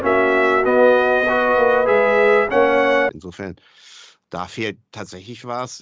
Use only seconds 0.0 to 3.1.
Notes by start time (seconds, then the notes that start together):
0.00 A#3 C#4 F#4 E5
0.64 B3 D#5
1.28 F#4 B4
1.57 A#3
1.85 G#3 G#4 E5
2.49 A#3 C#4 C#5 F#5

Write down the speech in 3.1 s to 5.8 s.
Insofern, da fehlt tatsächlich was.